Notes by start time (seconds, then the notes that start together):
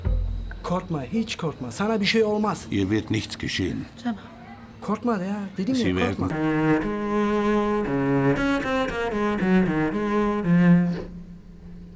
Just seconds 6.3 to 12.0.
6.30 D#3
6.82 G#3
7.86 C#3
8.36 C#4
8.63 C4
8.89 A#3
9.12 G#3
9.40 F#3
9.66 D#3
9.92 G#3
10.43 F3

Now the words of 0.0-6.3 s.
Korkma, hiç korkma. Sana bir şey olmaz. Ihr wird nichts geschehen. Korkma ya. Dedim Sie ya werden korkma.